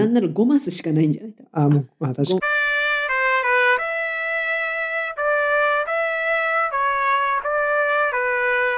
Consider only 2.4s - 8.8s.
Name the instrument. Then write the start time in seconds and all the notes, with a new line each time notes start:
trumpet
2.41 D5
3.09 C5
3.43 B4
3.78 E5
5.16 D5
5.86 E5
6.71 C#5
7.43 D5
8.12 B4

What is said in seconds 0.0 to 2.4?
なんなら5マスしかないんじゃない？あもうまあ確かに。